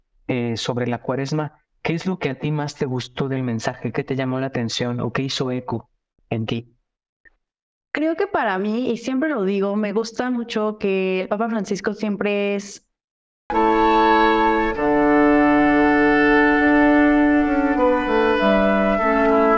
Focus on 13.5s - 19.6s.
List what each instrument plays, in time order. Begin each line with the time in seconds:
13.50 bassoon A3, clarinet E4, oboe C#5, flute A5
14.75 bassoon D3, clarinet D4, oboe A4, flute F#5
16.58 bassoon D4
17.45 bassoon C#4
17.75 bassoon B3, oboe B4
18.06 bassoon A3
18.38 bassoon G3, flute E5
18.98 bassoon A3, clarinet C#4, oboe A4
19.29 oboe E4